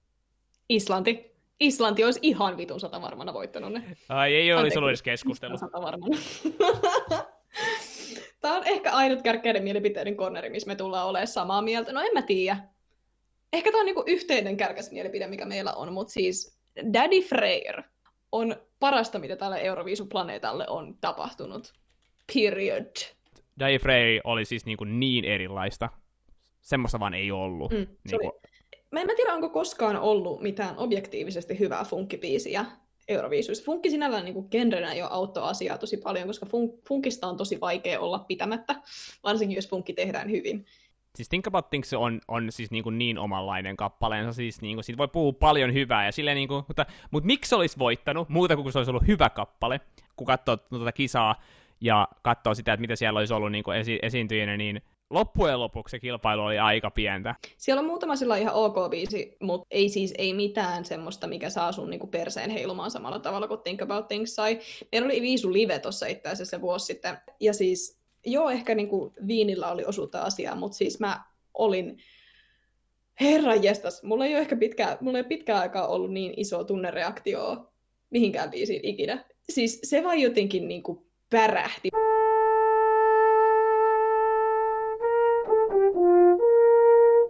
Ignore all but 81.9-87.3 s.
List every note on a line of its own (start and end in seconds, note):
81.92 85.00 A4
85.00 85.45 A#4
85.48 85.70 A4
85.70 85.93 G4
85.95 86.39 F4
86.39 87.28 A#4